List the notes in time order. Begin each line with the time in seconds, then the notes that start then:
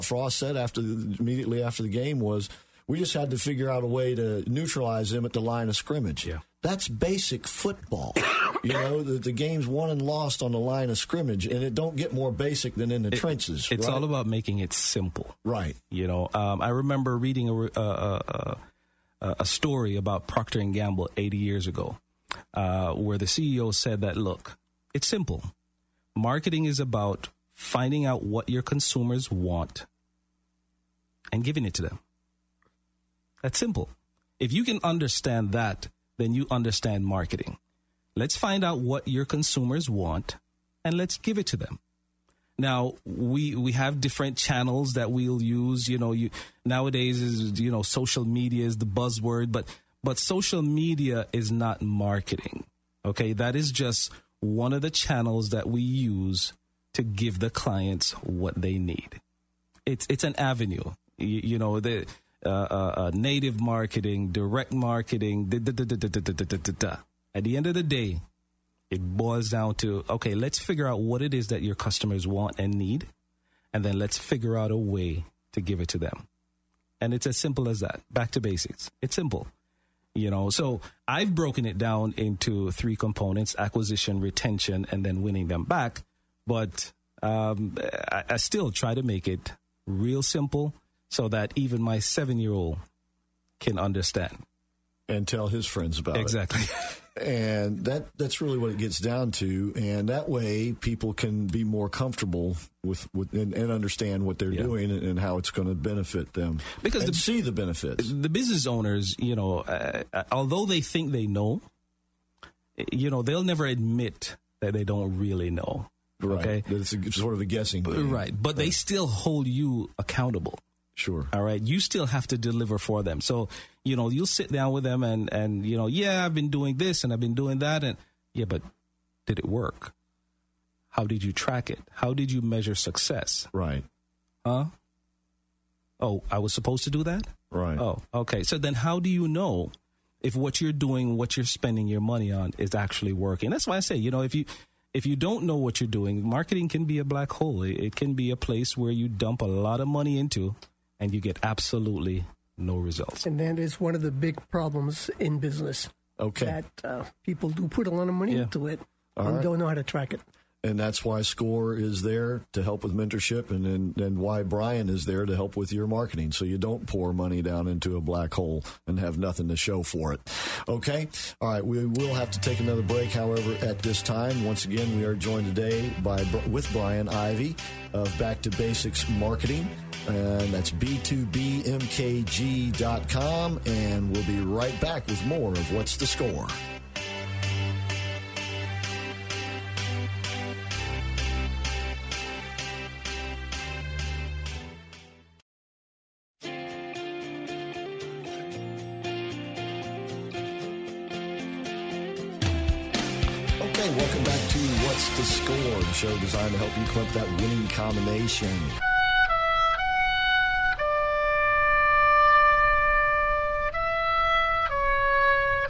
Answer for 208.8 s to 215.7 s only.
208.80 F#5
209.28 E5
209.77 F#5
210.77 D5
213.72 E5
214.69 C#5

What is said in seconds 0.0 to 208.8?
Frost said after the, immediately after the game was we just had to figure out a way to neutralize them at the line of scrimmage. Yeah. That's basic football. you know, the, the, game's won and lost on the line of scrimmage, and it don't get more basic than in the it, trenches. It's right? all about making it simple. Right. You know, um, I remember reading a, a, a, a, story about Procter & Gamble 80 years ago, uh, where the CEO said that, look, it's simple. Marketing is about finding out what your consumers want and giving it to them. That's simple. If you can understand that, then you understand marketing. Let's find out what your consumers want and let's give it to them. Now we we have different channels that we'll use. You know, you nowadays is you know social media is the buzzword, but but social media is not marketing. Okay, that is just one of the channels that we use to give the clients what they need. It's it's an avenue. You, you know the uh, uh, uh, native marketing, direct marketing. At the end of the day, it boils down to okay, let's figure out what it is that your customers want and need, and then let's figure out a way to give it to them. And it's as simple as that. Back to basics. It's simple. You know, so I've broken it down into three components acquisition, retention, and then winning them back. But um, I, I still try to make it real simple so that even my seven year old can understand and tell his friends about exactly. it. Exactly. and that that's really what it gets down to and that way people can be more comfortable with, with and, and understand what they're yeah. doing and, and, how it's going to benefit them because the, see the benefits the business owners you know uh, uh, although they think they know you know they'll never admit that they don't really know right okay it's a, sort of a guessing game. right but right. they still hold you accountable Sure. All right. You still have to deliver for them. So, you know, you'll sit down with them and, and, you know, yeah, I've been doing this and I've been doing that. And yeah, but did it work? How did you track it? How did you measure success? Right. Huh? Oh, I was supposed to do that? Right. Oh, okay. So then how do you know if what you're doing, what you're spending your money on is actually working? That's why I say, you know, if you, if you don't know what you're doing, marketing can be a black hole. It, can be a place where you dump a lot of money into and you get absolutely no results. And that is one of the big problems in business. Okay. That uh, people do put a lot of money yeah. into it All and right. don't know how to track it. and that's why SCORE is there to help with mentorship, and, and and why Brian is there to help with your marketing, so you don't pour money down into a black hole and have nothing to show for it. Okay, all right. We will have to take another break, however, at this time. Once again, we are joined today by with Brian Ivy of Back to Basics Marketing. And that's b2bmkg.com. And we'll be right back with more of What's the Score. The show designed to help you clip that winning combination.